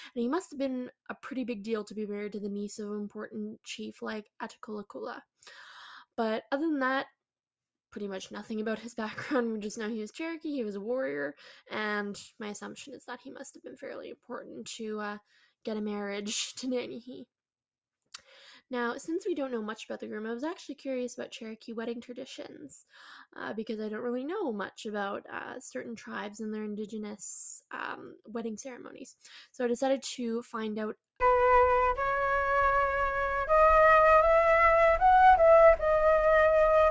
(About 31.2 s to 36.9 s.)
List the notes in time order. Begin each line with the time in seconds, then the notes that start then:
31.20 B4
31.96 C#5
33.47 D#5
34.22 E5
34.98 F#5
35.37 E5
35.78 D#5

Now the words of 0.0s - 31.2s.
he must have been a pretty big deal to be married to the niece of an important chief like Attakullakulla. But other than that, pretty much nothing about his background. We just know he was Cherokee, he was a warrior, and my assumption is that he must have been fairly important to uh, get a marriage to Nanyehi. Now, since we don't know much about the groom, I was actually curious about Cherokee wedding traditions uh, because I don't really know much about uh, certain tribes and their indigenous um, wedding ceremonies. So I decided to find out